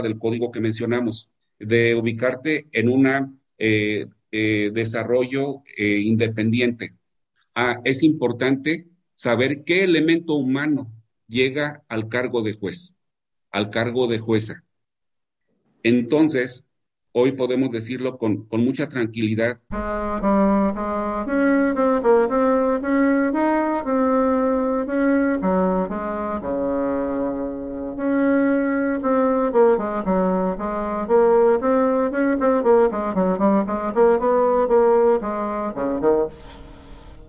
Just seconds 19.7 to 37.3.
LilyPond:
\new Staff \with { instrumentName = "bassoon" } { \time 4/4 \tempo 4 = 116 gis4 g4 gis4 cis'4 | c'8 ais8 c'4 cis'4 dis'4 | c'2 cis'4 fis4 | gis4 cis2. |
cis'2 c'4 ais8 gis8 | fis4 gis4 ais4 c'4 | cis'8 c'8 ais8 gis8 fis8 g8 gis8 ais8 | b4 ais4 gis4 cis8 dis8 | }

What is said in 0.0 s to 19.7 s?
del código que mencionamos, de ubicarte en un eh, eh, desarrollo eh, independiente? Ah, es importante saber qué elemento humano llega al cargo de juez, al cargo de jueza. Entonces, hoy podemos decirlo con, mucha tranquilidad